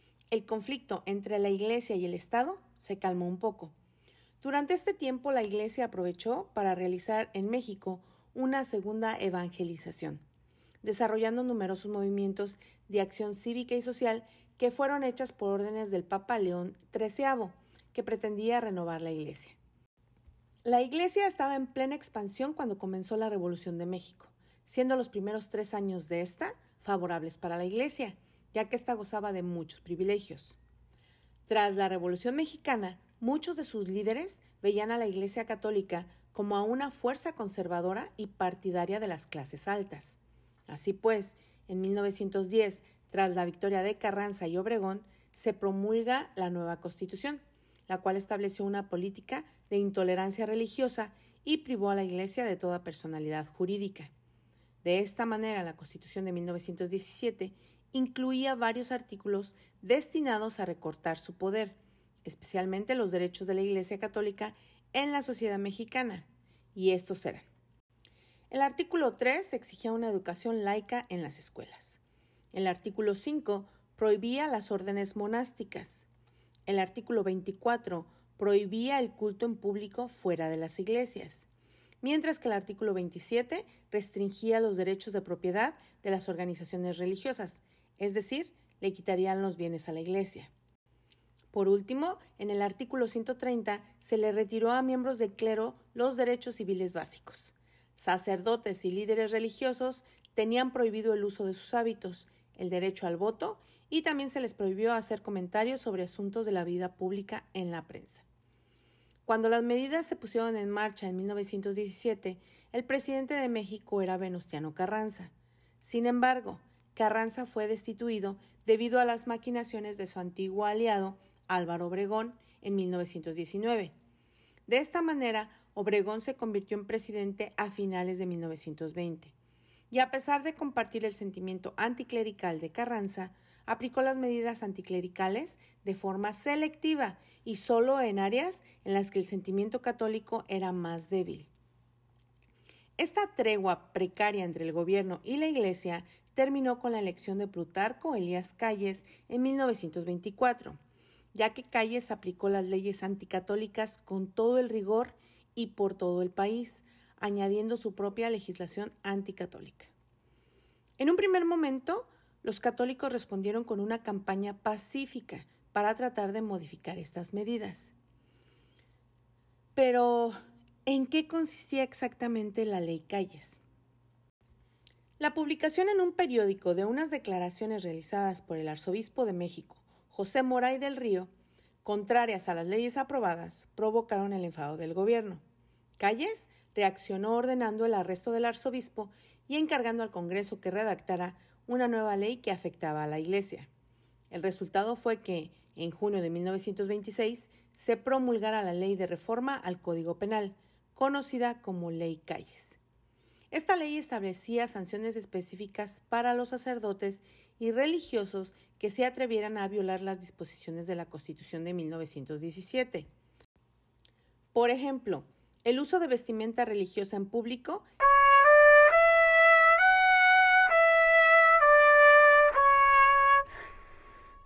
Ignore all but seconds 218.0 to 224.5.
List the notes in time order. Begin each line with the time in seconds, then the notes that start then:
218.00 C#5
218.44 D5
218.91 E5
219.78 F#5
220.69 E5
221.60 D5
222.55 C#5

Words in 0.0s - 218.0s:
el conflicto entre la Iglesia y el Estado se calmó un poco. Durante este tiempo la Iglesia aprovechó para realizar en México una segunda evangelización, desarrollando numerosos movimientos de acción cívica y social que fueron hechas por órdenes del Papa León XIII, que pretendía renovar la Iglesia. La Iglesia estaba en plena expansión cuando comenzó la Revolución de México, siendo los primeros tres años de esta favorables para la Iglesia, ya que ésta gozaba de muchos privilegios. Tras la Revolución Mexicana, Muchos de sus líderes veían a la Iglesia Católica como a una fuerza conservadora y partidaria de las clases altas. Así pues, en 1910, tras la victoria de Carranza y Obregón, se promulga la nueva Constitución, la cual estableció una política de intolerancia religiosa y privó a la Iglesia de toda personalidad jurídica. De esta manera, la Constitución de 1917 incluía varios artículos destinados a recortar su poder, especialmente los derechos de la Iglesia Católica en la sociedad mexicana, y estos eran. El artículo 3 exigía una educación laica en las escuelas. El artículo 5 prohibía las órdenes monásticas. El artículo 24 prohibía el culto en público fuera de las iglesias, mientras que el artículo 27 restringía los derechos de propiedad de las organizaciones religiosas, es decir, le quitarían los bienes a la iglesia. Por último, en el artículo 130 se le retiró a miembros del clero los derechos civiles básicos. Sacerdotes y líderes religiosos tenían prohibido el uso de sus hábitos, el derecho al voto y también se les prohibió hacer comentarios sobre asuntos de la vida pública en la prensa. Cuando las medidas se pusieron en marcha en 1917, el presidente de México era Venustiano Carranza. Sin embargo, Carranza fue destituido debido a las maquinaciones de su antiguo aliado Álvaro Obregón en 1919. De esta manera, Obregón se convirtió en presidente a finales de 1920. Y a pesar de compartir el sentimiento anticlerical de Carranza, aplicó las medidas anticlericales de forma selectiva y solo en áreas en las que el sentimiento católico era más débil. Esta tregua precaria entre el gobierno y la Iglesia terminó con la elección de Plutarco Elías Calles en 1924 ya que Calles aplicó las leyes anticatólicas con todo el rigor y por todo el país, añadiendo su propia legislación anticatólica. En un primer momento, los católicos respondieron con una campaña pacífica para tratar de modificar estas medidas. Pero, ¿en qué consistía exactamente la ley Calles? La publicación en un periódico de unas declaraciones realizadas por el arzobispo de México, José Moray del Río, contrarias a las leyes aprobadas, provocaron el enfado del gobierno. Calles reaccionó ordenando el arresto del arzobispo y encargando al Congreso que redactara una nueva ley que afectaba a la Iglesia. El resultado fue que, en junio de 1926, se promulgara la ley de reforma al Código Penal, conocida como Ley Calles. Esta ley establecía sanciones específicas para los sacerdotes y religiosos que se atrevieran a violar las disposiciones de la Constitución de 1917. Por ejemplo, el uso de vestimenta religiosa en público